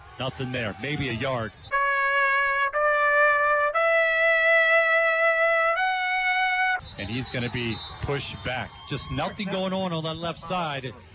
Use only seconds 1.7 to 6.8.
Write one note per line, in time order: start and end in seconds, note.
1.71 2.73 C#5
2.73 3.73 D5
3.73 5.75 E5
5.75 6.77 F#5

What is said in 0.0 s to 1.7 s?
Nothing there. Maybe a yard.